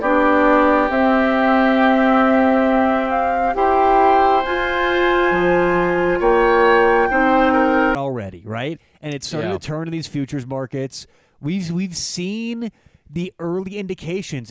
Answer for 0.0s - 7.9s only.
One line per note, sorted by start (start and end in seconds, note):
0.00 0.89 B3
0.00 0.89 D4
0.00 3.54 G4
0.00 0.88 D5
0.89 3.53 C4
0.89 3.54 C4
0.89 3.10 E5
3.10 3.54 F5
3.53 4.43 E4
3.53 4.42 G4
3.53 6.19 C5
3.53 4.42 G5
4.42 5.31 F4
4.42 7.10 F4
4.42 6.19 G#5
5.31 6.19 F3
6.19 7.08 A#3
6.19 7.07 C#5
6.19 7.95 G5
7.10 7.95 C4
7.10 7.95 D#4
7.10 7.53 C5
7.53 7.95 A#4